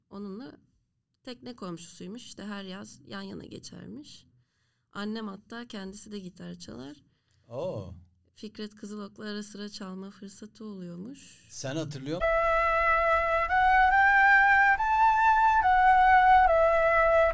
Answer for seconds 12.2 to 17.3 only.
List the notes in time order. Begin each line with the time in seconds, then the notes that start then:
12.20 E5
13.49 F#5
13.91 G5
14.77 A5
15.62 F#5
16.47 E5